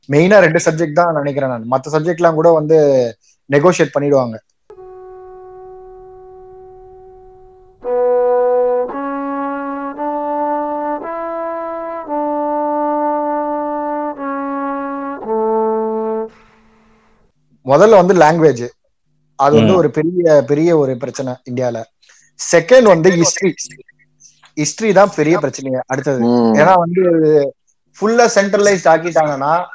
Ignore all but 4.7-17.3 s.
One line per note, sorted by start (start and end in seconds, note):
4.70 7.82 F#4
7.82 8.87 B3
8.92 9.95 C#4
9.95 11.01 D4
11.03 12.06 E4
12.06 14.15 D4
14.15 15.21 C#4
15.23 16.28 A3